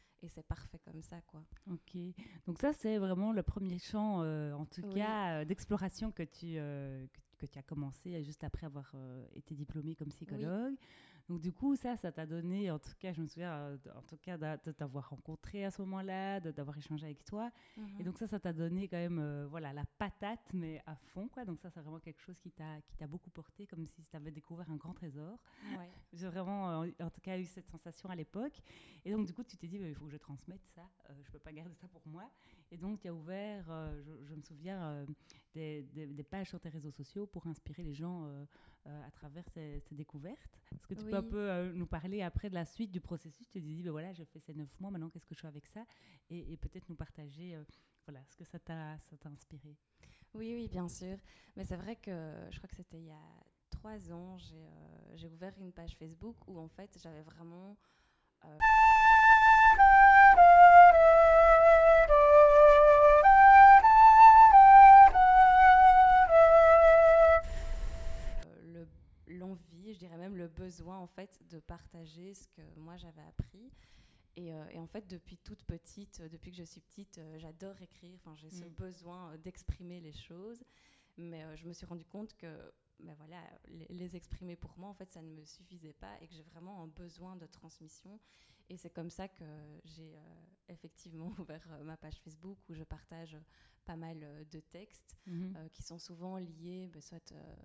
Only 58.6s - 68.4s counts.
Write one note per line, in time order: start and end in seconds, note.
58.60 59.75 A5
59.77 60.35 G5
60.35 60.92 F5
60.92 62.07 E5
62.07 63.23 D5
63.23 63.80 G5
63.82 64.51 A5
64.51 65.09 G5
65.12 66.27 F#5
66.27 67.42 E5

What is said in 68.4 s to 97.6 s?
l'envie, je dirais même le besoin en fait de partager ce que moi j'avais appris. Et, en fait, depuis toute petite, depuis que je suis petite, j'adore écrire. Enfin, j'ai ce mm. besoin d'exprimer les choses. Mais euh, je me suis rendu compte que ben voilà, les, exprimer pour moi, en fait, ça ne me suffisait pas et que j'ai vraiment un besoin de transmission. Et c'est comme ça que j'ai euh, effectivement ouvert euh, ma page Facebook où je partage pas mal de textes mhm. qui sont souvent liés ben, soit